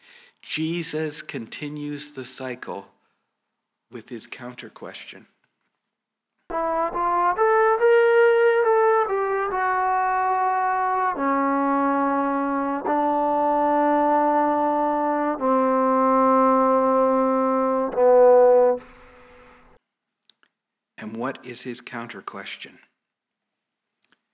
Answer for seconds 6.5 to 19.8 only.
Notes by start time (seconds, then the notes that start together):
6.50 E4
6.93 F4
7.36 A4
7.79 A#4
8.63 A4
9.08 G4
9.51 F#4
11.15 C#4
12.86 D4
15.38 C4
17.93 B3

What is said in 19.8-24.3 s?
And what is his counter question?